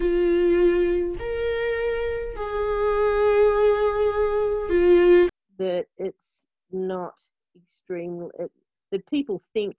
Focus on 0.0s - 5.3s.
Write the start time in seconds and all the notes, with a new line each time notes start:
0.00 F4
1.19 A#4
2.36 G#4
4.69 F4